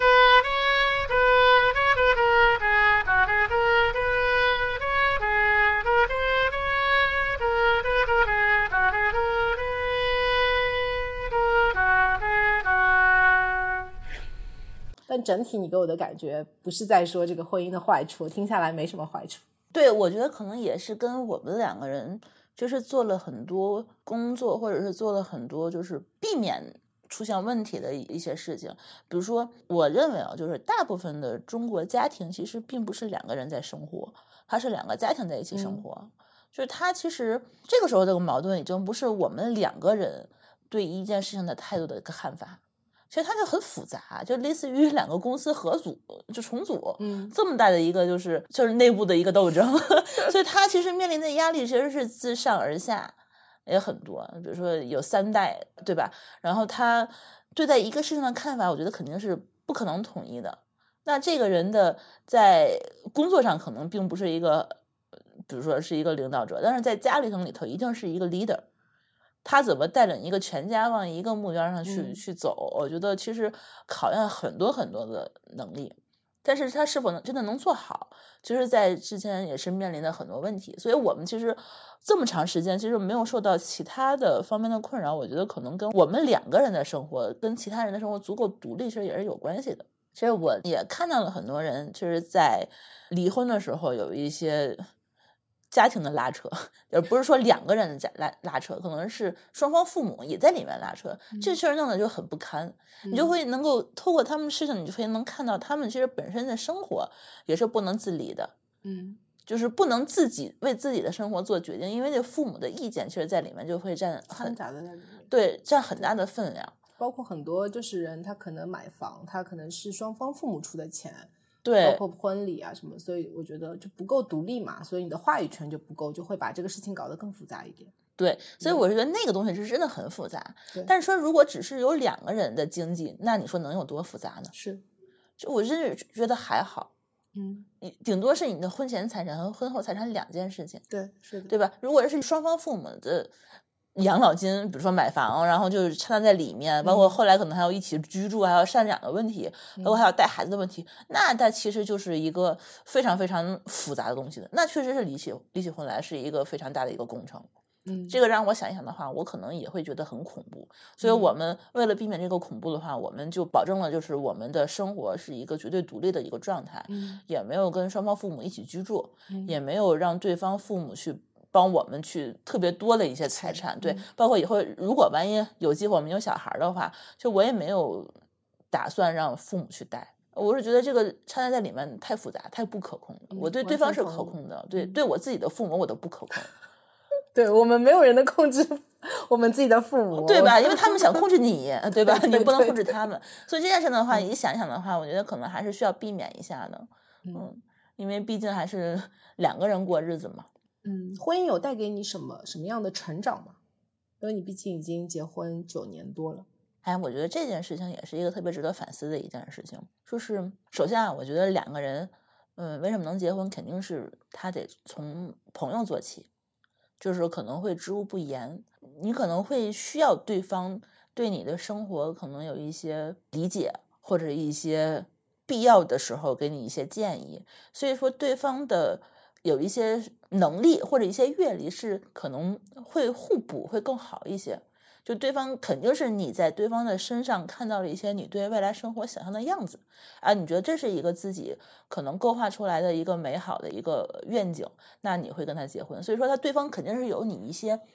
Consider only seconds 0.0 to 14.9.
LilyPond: \new Staff \with { instrumentName = "oboe" } { \time 4/4 \tempo 4 = 138 b'4 cis''4. b'4. | cis''8 b'8 ais'4 gis'4 fis'8 gis'8 | ais'4 b'2 cis''4 | gis'4. ais'8 c''4 cis''4~ |
cis''4 ais'4 b'8 ais'8 gis'4 | fis'8 gis'8 ais'4 b'2~ | b'2 ais'4 fis'4 | gis'4 fis'2. | }